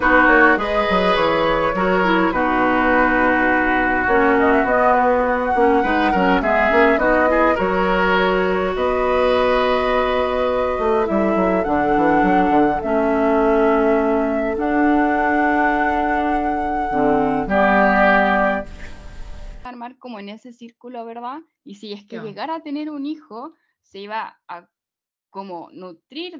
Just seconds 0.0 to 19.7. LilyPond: <<
  \new Staff \with { instrumentName = "flute" } { \time 4/4 \tempo 4 = 103 b'8 cis''8 dis''4 cis''2 | b'2. cis''8 dis''16 e''16 | dis''8 b'8 fis''2 e''4 | dis''4 cis''2 dis''4~ |
dis''2. e''4 | fis''2 e''2~ | e''4 fis''2.~ | fis''2 d''2 | }
  \new Staff \with { instrumentName = "oboe" } { \time 4/4 fis'4 b'2 ais'4 | fis'1~ | fis'2 b'8 ais'8 gis'4 | fis'8 gis'8 ais'2 b'4~ |
b'2. a'4~ | a'1~ | a'1~ | a'2 g'2 | }
  \new Staff \with { instrumentName = "clarinet" } { \time 4/4 dis'4 gis'2 fis'8 e'8 | dis'2. cis'4 | b4. cis'8 dis'8 cis'8 b8 cis'8 | dis'8 e'8 fis'2.~ |
fis'2. e'4 | d'2 cis'2~ | cis'4 d'2.~ | d'4 c'4 b2 | }
  \new Staff \with { instrumentName = "bassoon" } { \time 4/4 b8 ais8 gis8 fis8 e4 fis4 | b,2. ais4 | b4. ais8 gis8 fis8 gis8 ais8 | b4 fis2 b4~ |
b2~ b8 a8 g8 fis8 | d8 e8 fis8 d8 a2~ | a4 d'2.~ | d'4 d4 g2 | }
>>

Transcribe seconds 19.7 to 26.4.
a armar como en ese círculo, ¿verdad? Y si es que llegara a tener un hijo, se iba a como nutrir